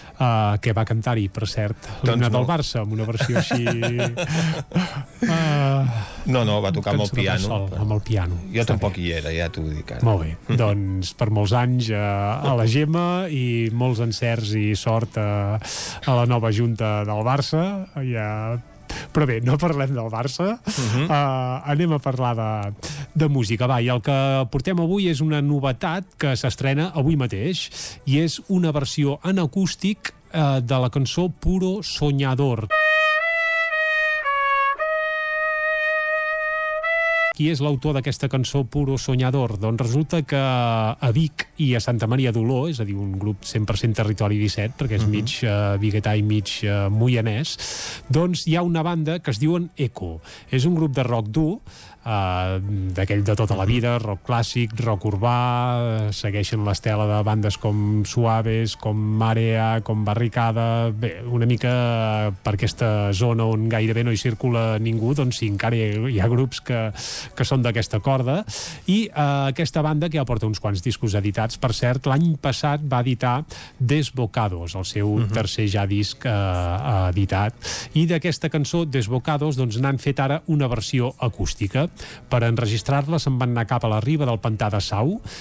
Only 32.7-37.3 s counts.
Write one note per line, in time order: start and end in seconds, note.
32.70 33.20 D#5
33.20 33.70 E5
33.70 34.22 D#5
34.23 34.75 C#5
34.78 36.82 D#5
36.82 37.32 E5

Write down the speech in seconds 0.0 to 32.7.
Uh, que va cantar-hi, per cert, l'himne doncs del Barça, amb una versió així... Uh, no, no, va tocar amb el piano. Sol, però... Amb el piano. Jo tampoc hi era, ja t'ho dic ara. Molt bé, doncs per molts anys uh, a la Gemma i molts encerts i sort uh, a la nova junta del Barça. Ja però bé, no parlem del Barça uh -huh. uh, anem a parlar de, de música, va, i el que portem avui és una novetat que s'estrena avui mateix i és una versió en acústic eh, de la cançó Puro Soñador.